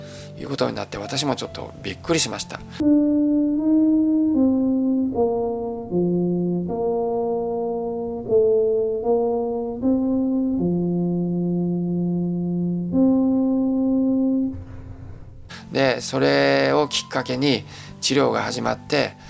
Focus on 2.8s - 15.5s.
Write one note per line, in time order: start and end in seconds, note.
2.80 3.57 D4
3.57 4.34 D#4
4.34 5.12 C4
5.14 5.90 A#3
5.90 6.67 F3
6.69 8.24 A#3
8.28 9.03 A3
9.03 9.81 A#3
9.81 10.58 C4
10.58 12.92 F3
12.92 14.47 C4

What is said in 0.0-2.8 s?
いうことになって私もちょっとびっくりしました。